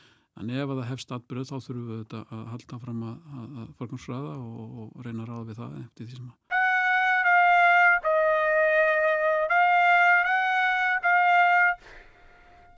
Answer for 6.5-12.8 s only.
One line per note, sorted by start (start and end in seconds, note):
6.50 7.24 F#5
7.24 7.99 F5
8.03 9.49 D#5
9.49 10.24 F5
10.24 10.99 F#5
11.02 11.77 F5